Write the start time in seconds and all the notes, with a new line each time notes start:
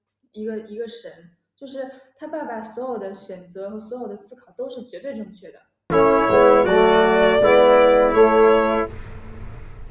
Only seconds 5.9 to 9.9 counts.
5.90 A3 C#4 E4 C#5
6.29 G#3 B3
6.64 F#3 A3 F#4 D5
7.40 G#3 B3 E4
8.13 A3 C#5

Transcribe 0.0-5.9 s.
一个一个神。就是他爸爸所有的选择和所有的思考都是绝对正确的，